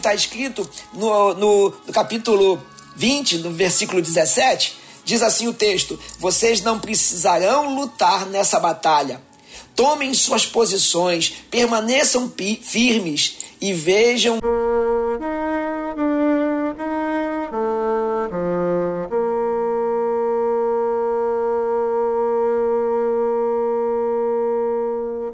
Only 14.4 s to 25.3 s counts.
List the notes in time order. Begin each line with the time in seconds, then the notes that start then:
14.42 A#3
15.19 D#4
15.95 D4
16.78 D#4
17.51 A3
18.30 F3
19.09 A#3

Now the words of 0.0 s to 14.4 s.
está escrito no, no, no capítulo 20, no versículo 17? Diz assim o texto: Vocês não precisarão lutar nessa batalha Tomem suas posições, permaneçam firmes e vejam